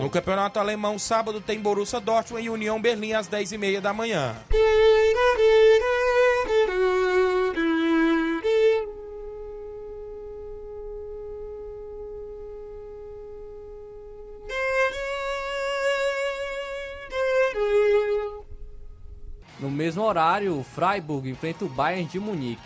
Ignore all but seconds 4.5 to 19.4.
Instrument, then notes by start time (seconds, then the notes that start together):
violin
4.52 A4
5.14 B4
5.37 A4
5.80 B4
6.47 A4
6.67 F#4
7.55 E4
8.42 A4
8.85 G#4
14.49 C5
14.92 C#5
17.11 C5
17.53 G#4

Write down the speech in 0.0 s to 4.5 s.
No Campeonato Alemão, sábado, tem Borussia Dortmund e União Berlim às 10h30 da manhã.